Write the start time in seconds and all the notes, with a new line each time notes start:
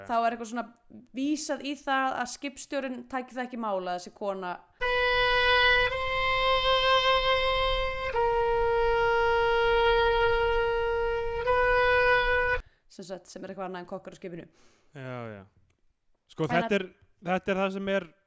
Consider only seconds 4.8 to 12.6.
4.81 B4
5.90 C5
8.13 A#4
11.45 B4